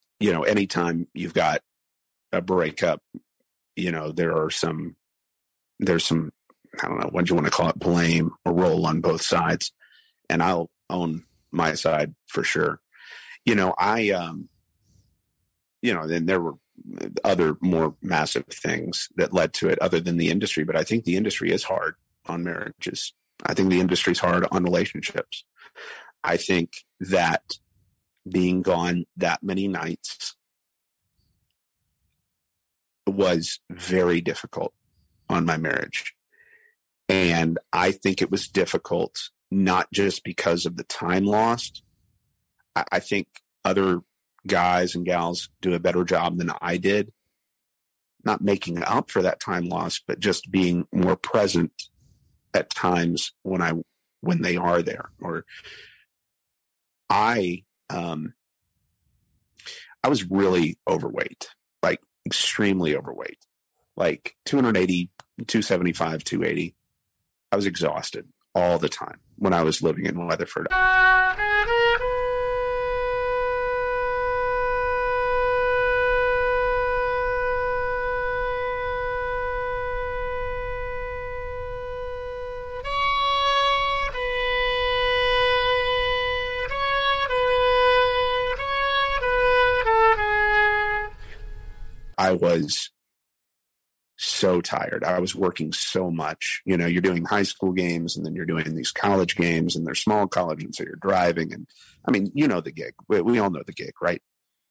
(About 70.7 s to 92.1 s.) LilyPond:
\new Staff \with { instrumentName = "oboe" } { \time 4/4 \tempo 4 = 94 fis'4 gis'8 ais'8 b'2~ | b'1~ | b'1~ | b'1~ |
b'2. cis''4~ | cis''4 b'2.~ | b'4 cis''4 b'2 | cis''4 b'4 a'8 gis'4. | }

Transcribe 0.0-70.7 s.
you know, anytime you've got a breakup, you know, there are some, there's some, I don't know, what do you want to call it, blame or role on both sides. And I'll own my side for sure. You know, I, um, you know, then there were other more massive things that led to it other than the industry. But I think the industry is hard on marriages. I think the industry is hard on relationships. I think that being gone that many nights was very difficult on my marriage. And I think it was difficult not just because of the time lost. I, I think other guys and gals do a better job than I did, not making up for that time lost, but just being more present at times when I when they are there. Or I um, I was really overweight, like extremely overweight, like 280, 275, 280. I was exhausted all the time when I was living in Weatherford.